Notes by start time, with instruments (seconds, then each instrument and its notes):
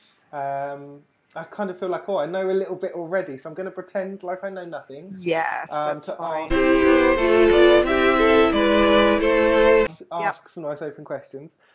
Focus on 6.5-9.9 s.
6.50 cello C4, viola E4, violin G4 C5
6.83 cello B3
7.16 cello A3, viola F4, violin A4
7.49 cello B3, violin D5
7.83 cello C4, viola E4, violin G4 E5
8.17 violin A4
8.52 cello G#3, violin B4 D5
9.18 cello A3, violin A4 C5